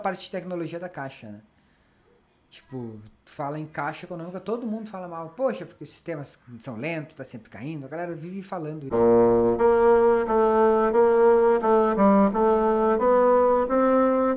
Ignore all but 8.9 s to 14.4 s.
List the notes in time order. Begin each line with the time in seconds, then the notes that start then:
8.91 A#2
9.58 A#3
10.27 A3
10.92 A#3
11.61 A3
11.96 G3
12.33 A3
12.98 B3
13.68 C4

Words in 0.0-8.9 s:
parte de tecnologia da Caixa, né? Tipo, fala em caixa econômica, todo mundo fala mal. Poxa, porque os sistemas são lentos, tá sempre caindo. A galera vive falando